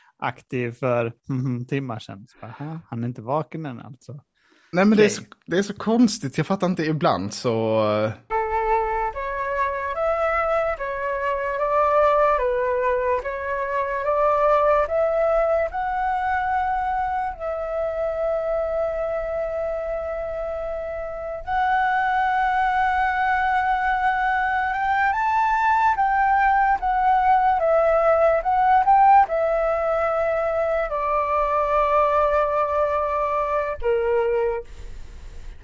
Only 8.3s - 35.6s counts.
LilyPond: \new Staff \with { instrumentName = "flute" } { \time 4/4 \tempo 4 = 73 a'4 cis''4 e''4 cis''4 | d''4 b'4 cis''4 d''4 | e''4 fis''2 e''4~ | e''1 |
fis''1 | g''8 a''4 g''4 fis''4 e''8~ | e''8 fis''8 g''8 e''2 d''8~ | d''2. ais'4 | }